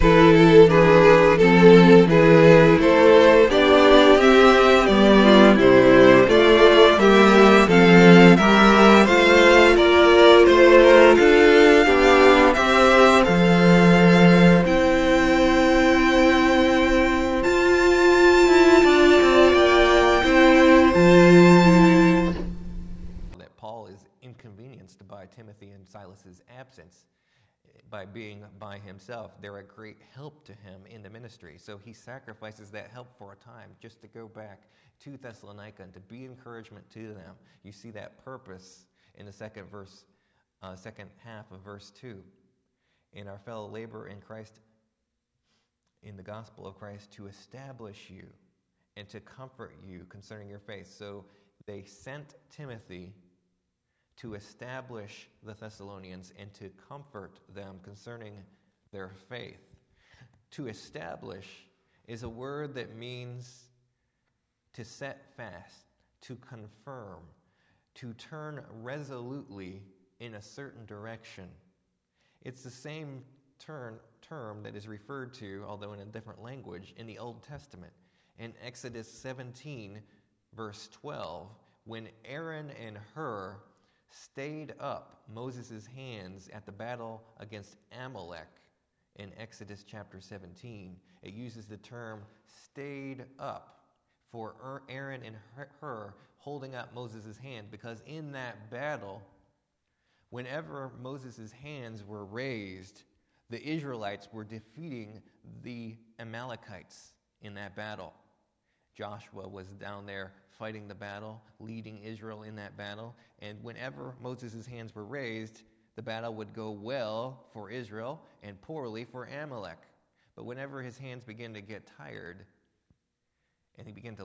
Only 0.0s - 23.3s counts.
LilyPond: <<
  \new Staff \with { instrumentName = "violin" } { \time 4/4 \tempo 4 = 86 b'8 a'8 b'4 a'4 b'4 | c''4 d''4 e''4 d''4 | c''4 d''4 e''4 f''4 | e''4 f''4 d''4 c''4 |
f''2 e''4 f''4~ | f''4 g''2.~ | g''4 a''2. | g''2 a''2 | }
  \new Staff \with { instrumentName = "violin" } { \time 4/4 a'4 gis'4 a'4 gis'4 | a'4 g'2~ g'8 f'8 | e'4 f'4 g'4 a'4 | ais'4 c''4 ais'4 c''8 ais'8 |
a'4 g'4 c''2~ | c''1~ | c''2. d''4~ | d''4 c''2. | }
  \new Staff \with { instrumentName = "viola" } { \time 4/4 e'4 d'4 c'4 e'4~ | e'4 d'4 c'4 b4 | g4 a4 ais4 c'4 | g'4 f'2.~ |
f'4 d'4 g'4 a'4~ | a'4 e'2.~ | e'4 f'2.~ | f'4 e'4 f'4 e'4 | }
  \new Staff \with { instrumentName = "cello" } { \time 4/4 e2 f4 e4 | a4 b4 c'4 g4 | c4 a4 g4 f4 | g4 a4 ais4 a4 |
d'4 b4 c'4 f4~ | f4 c'2.~ | c'4 f'4. e'8 d'8 c'8 | ais4 c'4 f2 | }
>>